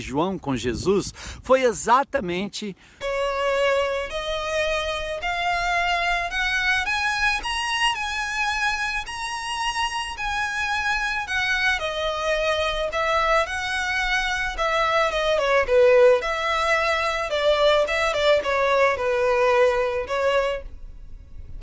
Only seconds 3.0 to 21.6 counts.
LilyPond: \new Staff \with { instrumentName = "violin" } { \time 4/4 \tempo 4 = 109 cis''2 dis''2 | f''2 fis''4 gis''4 | ais''4 gis''2 ais''4~ | ais''4 gis''2 fis''4 |
dis''2 e''4 fis''4~ | fis''4 e''4 dis''8 cis''8 b'4 | e''2 d''4 e''8 d''8 | cis''4 b'2 cis''4 | }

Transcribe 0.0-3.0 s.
João com Jesus foi exatamente